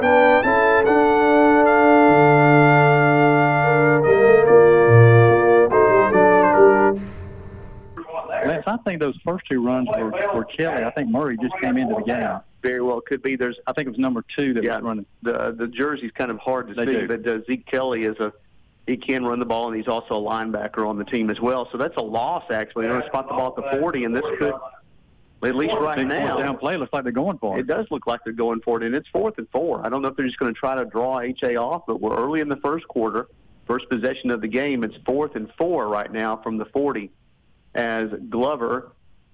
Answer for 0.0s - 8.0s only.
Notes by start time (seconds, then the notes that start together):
0.00 B3 D4 B4 G5
0.42 C#4 E4 A4 A5
0.85 D4 F#5
1.65 F5
2.08 D3
3.63 A#4
4.03 G3 A#3 D#5
4.26 A3
4.46 A#3 F4 D5
4.87 A#2
5.28 A#3
5.69 A3 D#4 F#4 C5
5.89 G3 G4
6.07 F#3 D4 A4 D5
6.42 C5
6.53 G3 G4 A#4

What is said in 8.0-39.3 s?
Lance, I think those first two runs were, were Kelly. I think Murray just came into the game. Very well could be. There's, I think it was number two that yeah, was running. The the jersey's kind of hard to they see, do. but uh, Zeke Kelly is a he can run the ball, and he's also a linebacker on the team as well. So that's a loss, actually. They're going to spot the ball at the 40, and this could, at least right now, down play looks like they're going for it. it does look like they're going for it, and it's fourth and four. I don't know if they're just going to try to draw HA off, but we're early in the first quarter, first possession of the game. It's fourth and four right now from the 40 as Glover